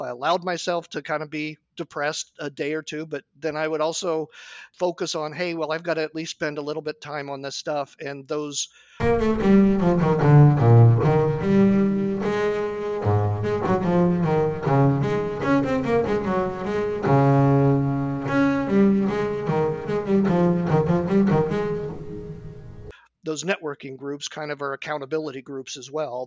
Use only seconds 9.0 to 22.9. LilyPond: \new Staff \with { instrumentName = "double bass" } { \time 4/4 \tempo 4 = 149 ais8 a8 g4 f8 dis8 d4 | ais,4 dis4 g2 | gis2 gis,4 gis8 fis8 | f4 dis4 cis4 gis4 |
cis'8 c'8 ais8 gis8 fis4 gis4 | cis2. cis'4 | g4 gis4 dis4 gis8 g8 | f4 dis8 f8 g8 dis8 gis4 | }